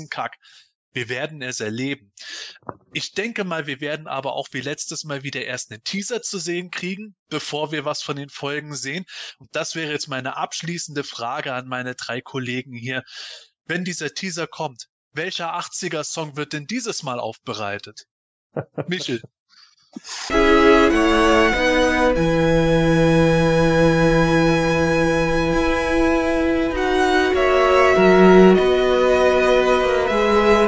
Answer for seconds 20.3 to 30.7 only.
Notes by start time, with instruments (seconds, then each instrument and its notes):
20.30 cello C#4, viola E4, violin G#4 E5
20.90 cello A3, violin C#5 F#5
21.52 cello B3, viola D#4, violin B4
22.15 cello E3, viola E4, violin G#5
25.52 cello E4
26.71 cello D#4, viola F#4, violin F#5
27.33 cello A#3, violin C#5 E5
27.95 cello F#3, violin A#4
28.54 cello B3, violin B4 D#5
29.81 cello A#3
30.06 cello G#3, viola G#4, violin E5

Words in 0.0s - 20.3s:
ein Kack. Wir werden es erleben. Ich denke mal, wir werden aber auch wie letztes Mal wieder erst einen Teaser zu sehen kriegen, bevor wir was von den Folgen sehen. Und das wäre jetzt meine abschließende Frage an meine drei Kollegen hier. Wenn dieser Teaser kommt, welcher 80er Song wird denn dieses Mal aufbereitet? Michel.